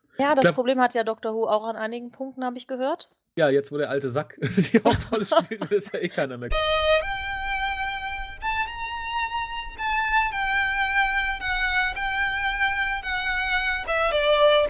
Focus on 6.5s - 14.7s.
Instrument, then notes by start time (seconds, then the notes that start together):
violin
6.51 D#5
7.01 G5
8.41 A5
8.67 A#5
9.78 A5
10.31 G5
11.40 F#5
11.95 G5
13.02 F#5
13.87 E5
14.11 D5